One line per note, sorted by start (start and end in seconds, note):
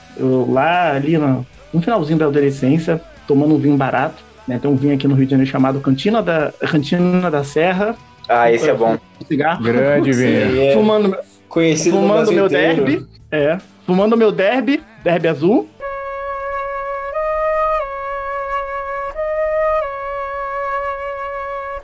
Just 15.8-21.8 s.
15.80 17.12 C#5
17.12 17.79 D#5
17.79 19.12 C#5
19.14 19.81 D#5
19.81 21.81 C#5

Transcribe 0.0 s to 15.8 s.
eu, lá ali no, no finalzinho da adolescência, tomando um vinho barato. Né? Tem um vinho aqui no Rio de Janeiro chamado Cantina da, Cantina da Serra. Ah, esse é bom. Um cigarro. Grande vinho. E é Fumando, conhecido fumando meu inteiro. derby. É. Fumando meu derby, derby azul.